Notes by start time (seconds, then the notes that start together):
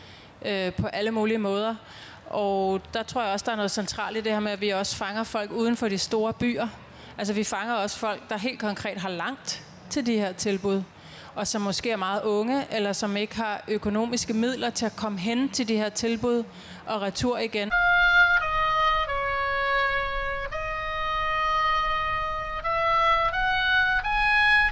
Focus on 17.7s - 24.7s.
17.70 F5
18.40 D#5
19.07 C#5
20.51 D#5
22.63 E5
23.32 F#5
24.03 G#5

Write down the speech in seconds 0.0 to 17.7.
øh, på alle mulige måder. Og der tror jeg også, der er noget centralt i det her med, at vi også fanger folk uden for de store byer. Altså vi fanger også folk, der helt konkret har langt til de her tilbud og som måske er meget unge, eller som ikke har økonomiske midler til at komme hen til de her tilbud og retur igen.